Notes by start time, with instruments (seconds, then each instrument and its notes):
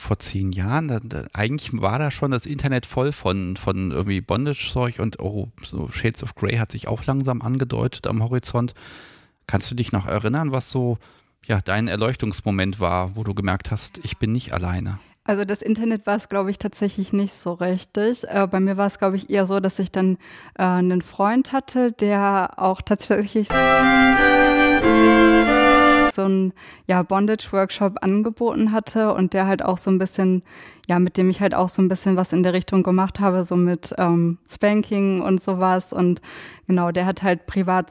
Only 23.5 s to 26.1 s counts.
23.50 viola C4, double bass C4, oboe G4, violin E5
23.82 violin F5
24.16 double bass B3, viola D4, violin G5
24.81 double bass A3, viola E4, oboe C5, violin F5
25.45 double bass B3, viola D4, oboe D5